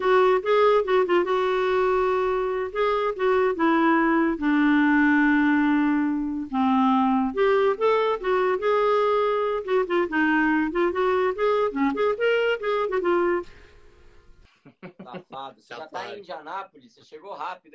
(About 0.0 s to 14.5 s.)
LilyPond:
\new Staff \with { instrumentName = "clarinet" } { \time 4/4 \tempo 4 = 143 fis'4 gis'4 fis'8 f'8 fis'4~ | fis'2~ fis'8 gis'4 fis'8~ | fis'8 e'2 d'4.~ | d'2.~ d'8 c'8~ |
c'4. g'4 a'4 fis'8~ | fis'8 gis'2~ gis'8 fis'8 f'8 | dis'4. f'8 fis'4 gis'4 | cis'8 gis'8 ais'4 gis'8. fis'16 f'4 | }